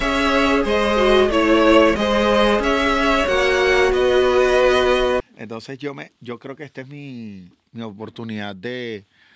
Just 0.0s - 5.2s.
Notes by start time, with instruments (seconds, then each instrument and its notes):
0.00 cello C#4, viola G#4, violin C#5 E5
0.63 cello G#3, violin C5 D#5
0.96 viola F#4
1.29 cello A3, viola E4, violin C#5
1.95 cello G#3, viola G#4, violin C5 D#5
2.59 cello C#4, violin C#5 E5
3.27 cello A#3, viola F#4, violin F#5
3.92 cello B3, violin B4 D#5